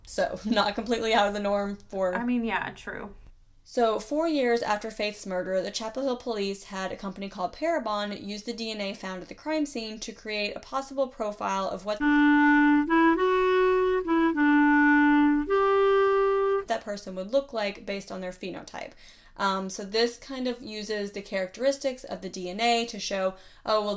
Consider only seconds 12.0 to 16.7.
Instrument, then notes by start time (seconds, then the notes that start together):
clarinet
12.00 D4
12.87 E4
13.15 F#4
14.04 E4
14.33 D4
15.47 G4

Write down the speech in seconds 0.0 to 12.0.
So, not completely out of the norm for. I mean, yeah, true. So, four years after Faith's murder, the Chapel Hill police had a company called Parabon use the DNA found at the crime scene to create a possible profile of what